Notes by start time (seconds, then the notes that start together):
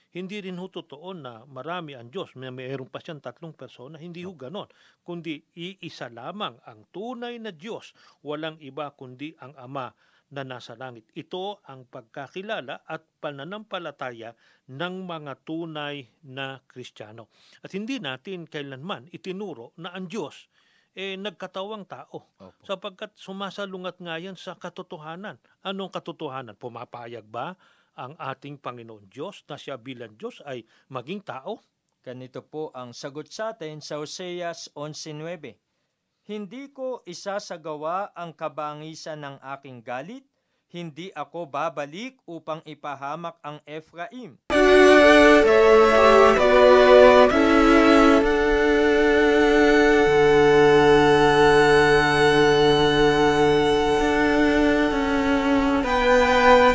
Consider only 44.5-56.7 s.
44.50 D4 F#4 D5 F#5
45.00 A4
45.43 A3 C#5 E5
45.96 G4
46.36 B3 F#4 B4 D5
47.30 C#4 E4 A4 E5
48.21 D4 F#5
50.06 D3
53.99 D4
54.91 C#4
55.83 B3 B4 G5